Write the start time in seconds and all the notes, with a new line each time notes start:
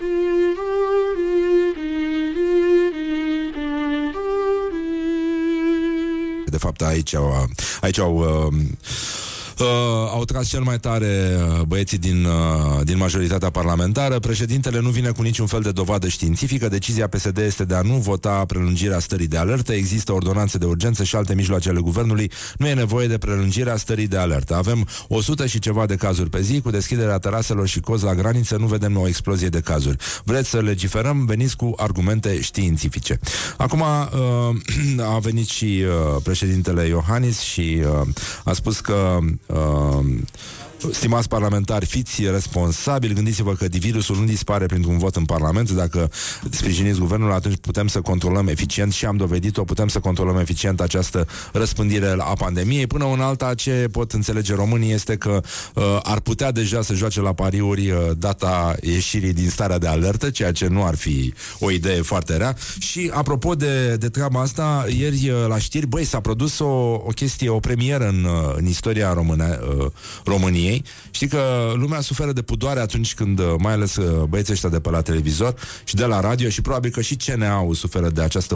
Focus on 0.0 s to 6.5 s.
0.00 F4
0.56 G4
1.14 F4
1.76 D#4
2.34 F4
2.91 D#4
3.54 D4
4.13 G4
4.70 E4